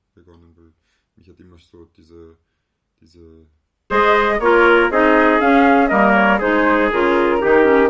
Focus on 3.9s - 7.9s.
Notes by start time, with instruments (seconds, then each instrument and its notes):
3.90 bassoon G#3, clarinet G#4, trumpet C5, flute D#5
4.39 bassoon A#3, clarinet F4, trumpet A#4, flute C#5
4.90 bassoon C4, clarinet D#4, trumpet G#4, flute D#5
5.40 clarinet C#4, bassoon C#4, flute F5
5.87 bassoon G3, clarinet A#3, trumpet A#4, flute D#5
6.14 flute C#5
6.39 bassoon G#3, clarinet D#4, trumpet G#4, flute C5
6.91 bassoon C#3, clarinet F4, flute A#4
7.41 bassoon D#3, clarinet D#4, trumpet G4
7.63 clarinet C#4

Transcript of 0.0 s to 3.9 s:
begonnen, weil mich hat immer so diese, diese